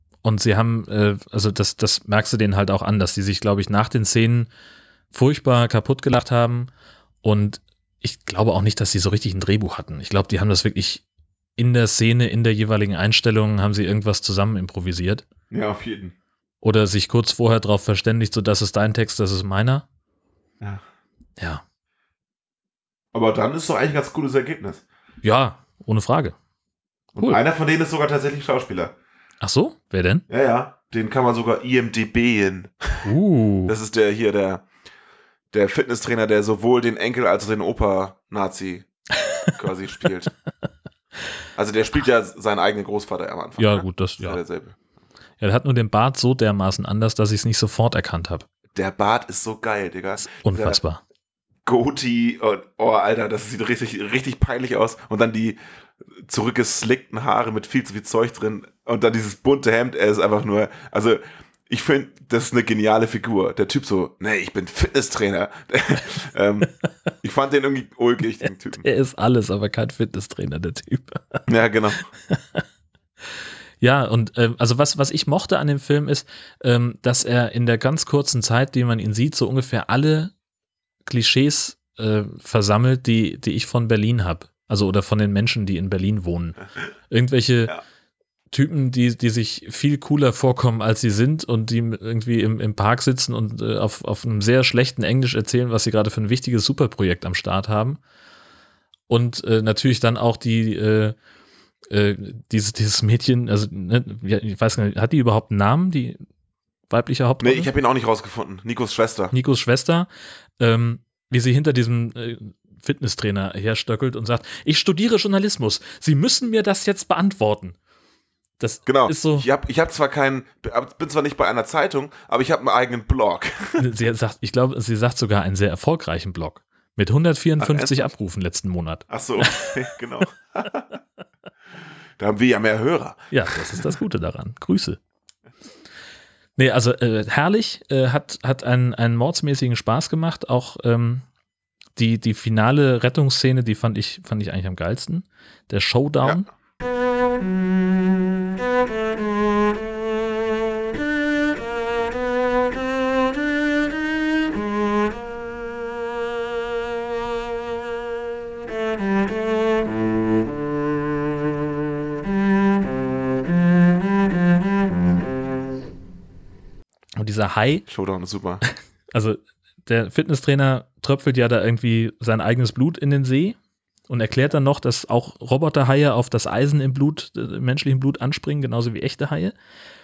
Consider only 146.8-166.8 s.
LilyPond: \new Staff \with { instrumentName = "cello" } { \time 4/4 \tempo 4 = 101 b4 fis2 b8 a8 | gis4 a2 d'4 | ais4 b4 c'4 d'4 | dis'4 gis4 ais2~ |
ais1 | a8 g8 a4 a,4 d4~ | d2 g4 c4 | f4 g8 f8 g8 f,8 c4 | }